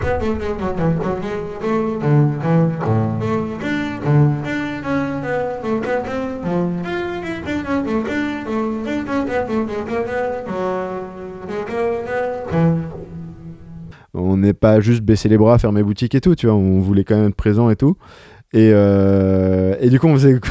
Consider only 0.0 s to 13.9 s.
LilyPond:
\new Staff \with { instrumentName = "double bass" } { \time 4/4 \tempo 4 = 149 b8 a8 gis8 fis8 e8 fis8 gis4 | a4 d4 e4 a,4 | a4 d'4 d4 d'4 | cis'4 b4 a8 b8 c'4 |
f4 f'4 e'8 d'8 cis'8 a8 | d'4 a4 d'8 cis'8 b8 a8 | gis8 ais8 b4 fis2~ | fis8 gis8 ais4 b4 e4 | }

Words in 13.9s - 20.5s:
on n'est pas juste baissé les bras, fermé boutique et tout. Tu vois, on voulait quand même être présent et tout. Et, euh, et du coup, on faisait,